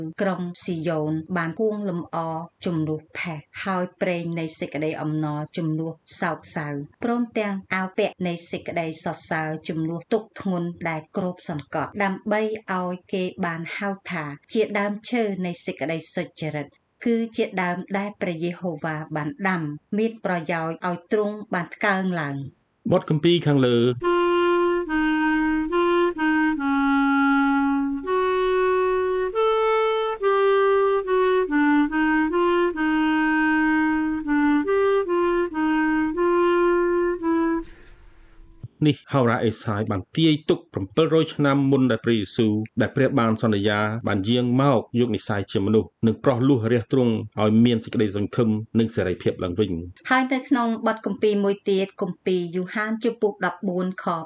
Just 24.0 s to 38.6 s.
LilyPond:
\new Staff \with { instrumentName = "clarinet" } { \time 4/4 \tempo 4 = 141 f'2 dis'2 | f'4 dis'4 cis'2~ | cis'4. fis'2~ fis'8~ | fis'8 a'2 g'4.~ |
g'8 fis'4 d'4 dis'4 f'8~ | f'8 dis'2.~ dis'8 | d'4 g'4 f'4 dis'4~ | dis'8 f'2~ f'8 e'4 | }